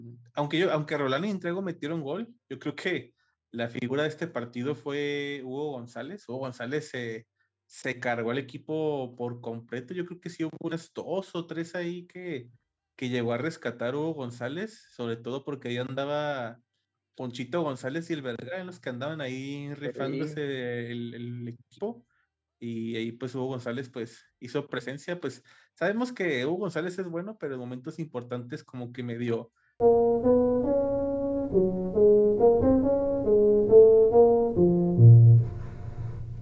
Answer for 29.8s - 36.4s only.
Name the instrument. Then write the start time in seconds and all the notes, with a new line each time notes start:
tuba
29.80 A#3
30.23 B3
30.63 C#4
31.52 F#3
31.93 G#3
32.39 A#3
32.61 C4
32.82 C#4
33.24 G#3
33.69 A3
34.11 A#3
34.56 F3
34.97 A#2